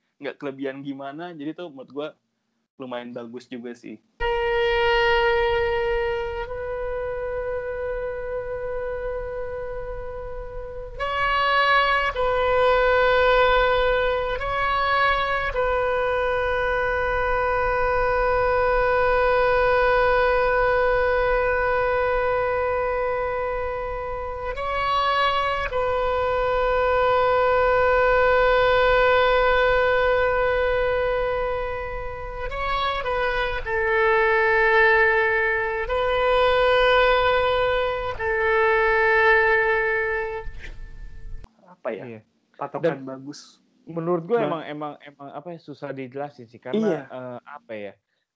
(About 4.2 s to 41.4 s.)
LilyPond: \new Staff \with { instrumentName = "oboe" } { \time 4/4 \tempo 4 = 53 ais'2 b'2~ | b'2 cis''4 b'4~ | b'4 cis''4 b'2~ | b'1~ |
b'2 cis''4 b'4~ | b'1~ | b'4 cis''8 b'8 a'2 | b'2 a'2 | }